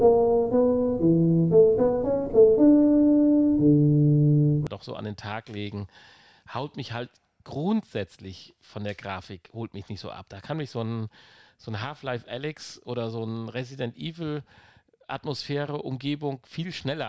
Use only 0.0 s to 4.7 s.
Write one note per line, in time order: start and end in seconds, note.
0.00 0.51 A#3
0.51 0.99 B3
0.99 1.51 E3
1.51 1.77 A3
1.77 2.03 B3
2.03 2.29 C#4
2.33 2.57 A3
2.57 3.58 D4
3.58 4.63 D3